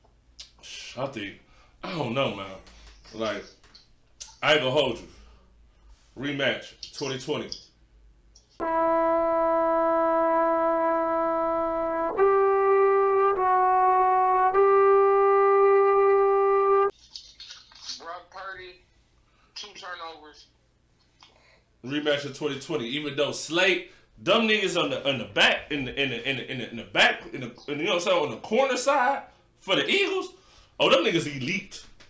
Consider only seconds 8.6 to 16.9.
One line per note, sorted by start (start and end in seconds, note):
8.60 12.13 E4
12.17 13.34 G4
13.35 14.53 F#4
14.53 16.88 G4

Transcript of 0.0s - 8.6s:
I think I don't know, man. Like I ain't gonna hold you. Rematch 2020.